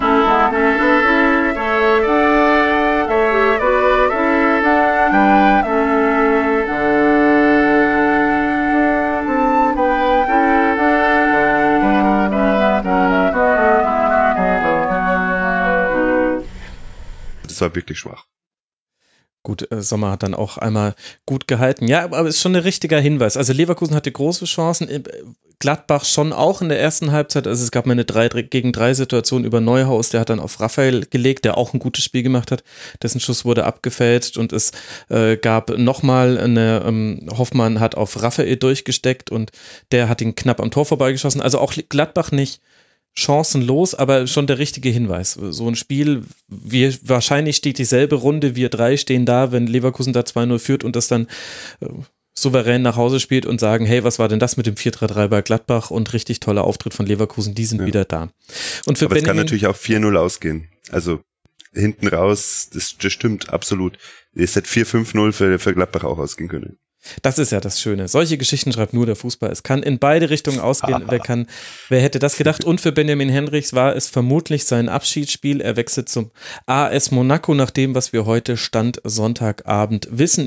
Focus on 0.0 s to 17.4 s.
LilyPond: <<
  \new Staff \with { instrumentName = "flute" } { \time 4/4 \tempo 4 = 117 a'4 e''2. | fis''2 e''4 d''4 | e''4 fis''4 g''4 e''4~ | e''4 fis''2.~ |
fis''2 a''4 g''4~ | g''4 fis''2. | e''4 fis''8 e''8 dis''4 e''4 | dis''8 cis''2 b'4. | }
  \new Staff \with { instrumentName = "oboe" } { \time 4/4 e'4 a'2 cis''4 | d''2 cis''4 b'4 | a'2 b'4 a'4~ | a'1~ |
a'2. b'4 | a'2. b'8 ais'8 | b'4 ais'4 fis'4 e'8 fis'8 | gis'4 fis'2. | }
  \new Staff \with { instrumentName = "clarinet" } { \time 4/4 cis'8 b8 cis'8 d'8 e'4 a'4~ | a'2~ a'8 g'8 fis'4 | e'4 d'2 cis'4~ | cis'4 d'2.~ |
d'1 | e'4 d'2. | cis'8 b8 cis'4 b2~ | b2 ais4 dis'4 | }
  \new Staff \with { instrumentName = "bassoon" } { \time 4/4 a8 gis8 a8 b8 cis'4 a4 | d'2 a4 b4 | cis'4 d'4 g4 a4~ | a4 d2.~ |
d4 d'4 c'4 b4 | cis'4 d'4 d4 g4~ | g4 fis4 b8 a8 gis4 | fis8 e8 fis2 b,4 | }
>>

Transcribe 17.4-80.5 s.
das war wirklich schwach. Gut, äh, Sommer hat dann auch einmal gut gehalten. Ja, aber es ist schon ein richtiger Hinweis. Also Leverkusen hatte große Chancen, äh, Gladbach schon auch in der ersten Halbzeit. Also es gab mal eine 3 gegen 3 Situation über Neuhaus, der hat dann auf Raphael gelegt, der auch ein gutes Spiel gemacht hat. Dessen Schuss wurde abgefälscht und es äh, gab nochmal eine, ähm, Hoffmann hat auf Raphael durchgesteckt und der hat ihn knapp am Tor vorbeigeschossen. Also auch Gladbach nicht chancenlos, aber schon der richtige Hinweis. So ein Spiel, wir, wahrscheinlich steht dieselbe Runde, wir drei stehen da, wenn Leverkusen da 2-0 führt und das dann äh, souverän nach Hause spielt und sagen, hey, was war denn das mit dem 4-3-3 bei Gladbach und richtig toller Auftritt von Leverkusen, die sind ja. wieder da. Und für Aber Benjamin, es kann natürlich auch 4-0 ausgehen. Also hinten raus, das, das stimmt absolut. Es hätte 4-5-0 für, für Gladbach auch ausgehen können. Das ist ja das Schöne. Solche Geschichten schreibt nur der Fußball. Es kann in beide Richtungen ausgehen. wer kann, wer hätte das gedacht? Und für Benjamin Henrichs war es vermutlich sein Abschiedsspiel. Er wechselt zum AS Monaco nach dem, was wir heute Stand Sonntagabend wissen.